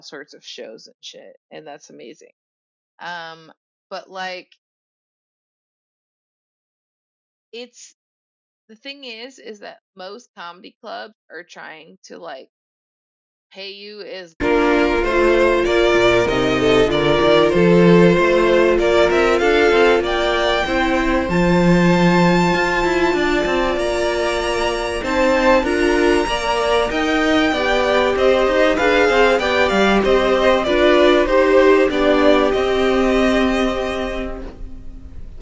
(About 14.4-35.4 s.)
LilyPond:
<<
  \new Staff \with { instrumentName = "violin" } { \time 4/4 \tempo 4 = 96 ais'4 c''4 d''4 dis''4 | d''4 c''2 d''8 e''8 | f''4 g''2 a''4~ | a''2. ais''4~ |
ais''4 a''4 ais''2 | g''2 dis''4 f''4 | g''8 f''8 dis''4 d''4 c''4 | d''4 dis''2. | }
  \new Staff \with { instrumentName = "violin" } { \time 4/4 f'2 ais'4. a'8 | ais'4 a'4 c''4 ais'4 | a'4 d''4 c''2~ | c''2 d''2~ |
d''4 c''4 ais'4 d''4 | dis''4 d''4 c''4 b'8 c''8 | d''4 c''4 b'4 c''4 | g'1 | }
  \new Staff \with { instrumentName = "viola" } { \time 4/4 d'4 f'2 dis'4 | f'1~ | f'2 e'4 f'4~ | f'1~ |
f'4 dis'4 f'4 ais'4~ | ais'4 g'2 gis'4 | g'2 f'4 g'4 | d'4 c'2. | }
  \new Staff \with { instrumentName = "cello" } { \time 4/4 ais4 a4 ais8 ais,8 c4 | d8 dis8 f4 a4 ais8 c'8 | d'8 c'8 ais4 c'4 f4~ | f4 f'8 e'8 d'8 c'8 ais4~ |
ais4 c'4 d'4 ais4 | dis'4 b4 c'8 dis'8 d'8 c'8 | b8 g8 c'4 d'4 dis'4 | b4 c'2. | }
>>